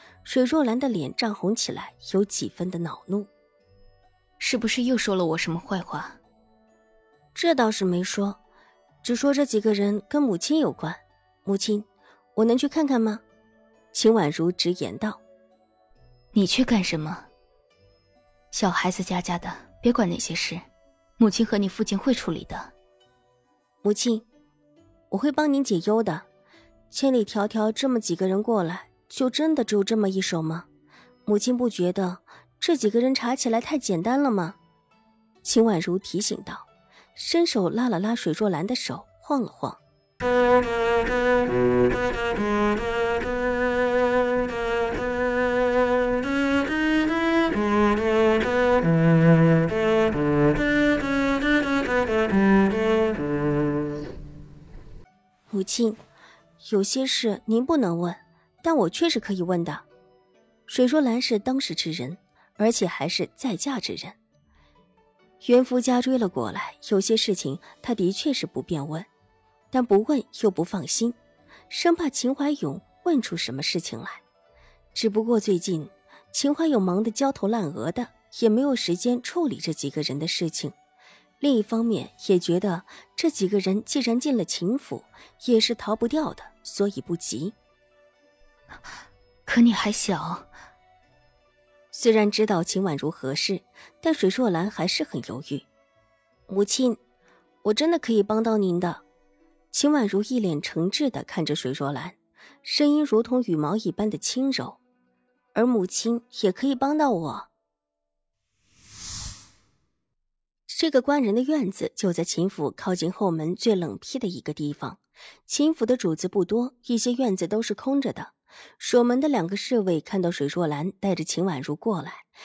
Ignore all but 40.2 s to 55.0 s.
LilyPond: \new Staff \with { instrumentName = "cello" } { \time 4/4 \tempo 4 = 139 b4 ais4 b4 b,4 | b8 ais8 gis4 ais4 b4~ | b2 ais4 b4~ | b2 cis'4 dis'4 |
e'4 gis4 a4 b4 | e2 a4 d4 | d'4 cis'4 d'8 cis'8 b8 a8 | g4 a4 d2 | }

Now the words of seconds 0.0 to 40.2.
水若兰的脸涨红起来，有几分的恼怒。是不是又说了我什么坏话？这倒是没说，只说这几个人跟母亲有关。母亲，我能去看看吗？秦婉如直言道。你去干什么？小孩子家家的，别管那些事。母亲和你父亲会处理的。母亲，我会帮您解忧的。千里迢迢这么几个人过来。就真的只有这么一手吗？母亲不觉得这几个人查起来太简单了吗？秦婉如提醒道，伸手拉了拉水若兰的手，晃了晃。